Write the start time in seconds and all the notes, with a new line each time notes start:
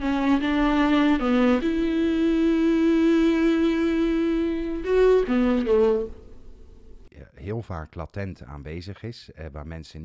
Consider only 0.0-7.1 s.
0.00 C#4
0.40 D4
1.19 B3
1.61 E4
4.84 F#4
5.27 B3
5.66 A3